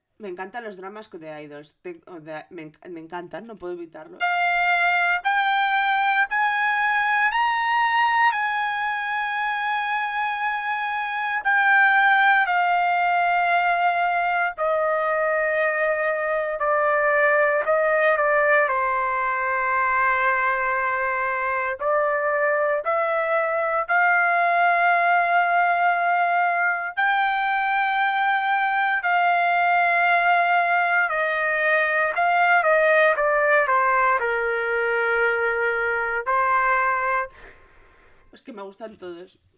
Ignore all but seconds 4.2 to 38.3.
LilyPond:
\new Staff \with { instrumentName = "trumpet" } { \time 4/4 \tempo 4 = 58 f''4 g''4 gis''4 ais''4 | gis''2. g''4 | f''2 dis''2 | d''4 dis''8 d''8 c''2~ |
c''4 d''4 e''4 f''4~ | f''2 g''2 | f''2 dis''4 f''8 dis''8 | d''8 c''8 ais'2 c''4 | }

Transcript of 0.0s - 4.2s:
Me encantan los dramas de idols. De- me, enc- me encantan, no puedo evitarlo.